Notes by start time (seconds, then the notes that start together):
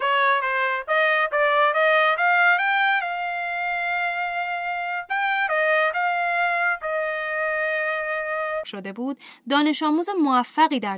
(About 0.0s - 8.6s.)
0.00 C#5
0.41 C5
0.87 D#5
1.31 D5
1.73 D#5
2.17 F5
2.58 G5
3.01 F5
5.09 G5
5.49 D#5
5.93 F5
6.81 D#5